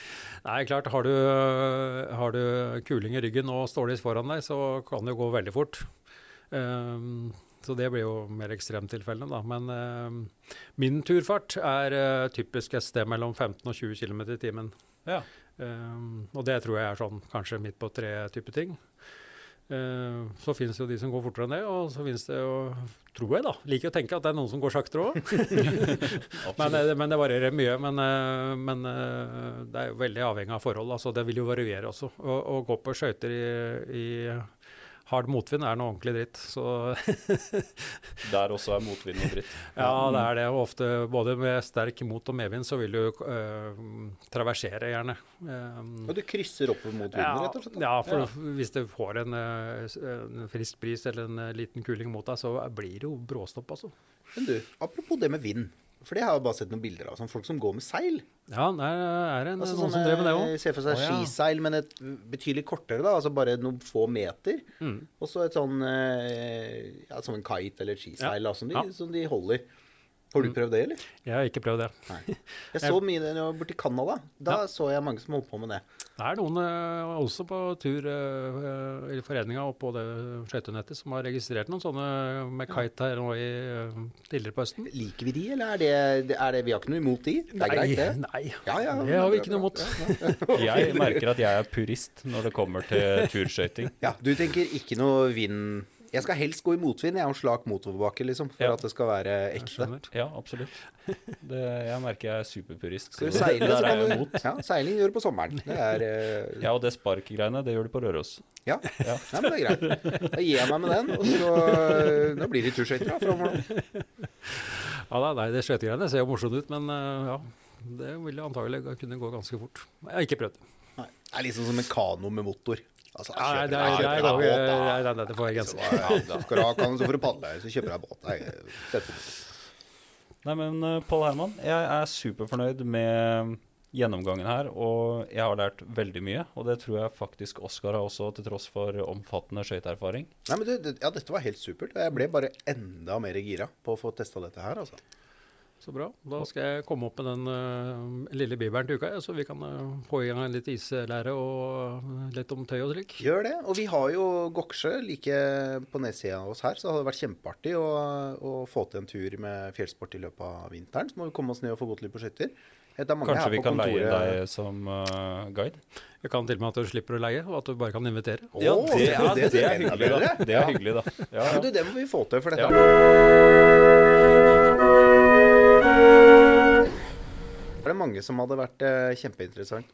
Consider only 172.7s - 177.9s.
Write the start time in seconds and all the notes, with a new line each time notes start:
172.70 E3 B3 G#4 E5
174.76 B3 F#4 D#5
175.29 G#4
175.81 A#3 C#4 A#4 F#5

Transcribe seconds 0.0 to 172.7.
Nei, klart, har du, har du kuling i ryggen og stålis foran deg, så kan det jo gå veldig fort. Um, så det blir jo mer ekstremtilfellene, da. Men ehm, min turfart er uh, typisk et sted mellom 15 og 20 km i timen. Ja. Um, og det tror jeg er sånn kanskje midt på tre type ting. Ehm, så det jo de som går fortere enn det, og så finnes det jo, tror jeg da, liker å tenke at det er noen som går saktere òg. men, eh, men det varierer mye. Men, eh, men eh, det er jo veldig avhengig av forhold. altså Det vil jo variere også. Å, å gå på skøyter i, i hard motvind er noe ordentlig dritt. Så Der også er motvind noe dritt. ja, det er det. Og ofte både med sterk mot og medvind så vil du øh, traversere gjerne. Um, Og du krysser opp mot vinden, rett og slett? da. Ja, for hvis du får en, eh, en frisk bris eller en liten kuling mot deg, så blir det jo bråstopp, altså. Men du, apropos det med vind. For det har jeg bare sett noen bilder av. Sånn folk som går med seil. Ja, det er en, Altså noen som drev driver med det òg. Ser for seg oh, ja. skiseil, men et betydelig kortere, da. Altså bare noen få meter. Mm. Og så et sånn eh, Ja, som en kite eller et skiseil Ja. da, som, de, Ja. Som de holder. Har du prøvd det, eller? Jeg har ikke prøvd det. Nei. Jeg så mye det da jeg var borti Canada. Da Ja. så jeg mange som holdt på med det. Det er noen eh, også på tur eh, i foreninga og på det skøytenettet som har registrert noen sånne med kite her nå i, eh, tidligere på høsten. Liker vi de, eller er det, er det Vi har ikke noe imot de? Det er greit, det. Nei, Ja, ja, det har vi ikke noe imot. Jeg merker at jeg er purist når det kommer til turskøyting. Ja, du tenker ikke noe vind Jeg skal helst gå i motvind, jeg og en slak motoverbakke, liksom, for Ja. at det skal være ekte. Ja, absolutt. Det, jeg merker jeg er superpurist. Så du seile, der er jeg imot. Ja, seiling gjør du på sommeren. Det er uh... Ja, og det sparkgreiene, det gjør du på Røros. Ja, ja. men det er greit. Da gir jeg meg med den, og så Nå blir det turskøyter da, nå. Ja, da, nei, det skøytegreiene ser jo morsomt ut, men uh, ja. Det ville antagelig kunne gå ganske fort. Jeg har ikke prøvd. Nei, Det er liksom som en kano med motor. Altså, Ja, nei, kjøper det er, jeg, jeg, jeg, deg går- båt, nei, nei, nei, det får jeg grenser. ja, da du padle, så kjøper jeg båt. Det. Nei, men uh, Pål Herman, jeg er superfornøyd med gjennomgangen her, og jeg har lært veldig mye. Og det tror jeg faktisk Oskar har også, til tross for omfattende skøyteerfaring. Nei, men du, det, ja, dette var helt supert. Jeg ble bare enda mer gira på å få testa dette her, altså. Så bra. Da skal jeg komme opp med den uh, lille bibelen til uka, ja, så vi kan uh, få i gang litt islære og uh, litt om tøy og slik. Gjør det. Og vi har jo Goksjø like på nedsida av oss her, så det hadde vært kjempeartig å, å få til en tur med fjellsport i løpet av vinteren. Så må vi komme oss ned og få gått litt på skøyter. Kanskje vi kan kan leie deg som uh, guide? Jeg kan til og med at du slipper å leie, og at du bare kan invitere. Å, det, det, det er hyggelig, da. Det er hyggelig, da. Ja, Ja, ja. du, det må vi få til, for dette Ja.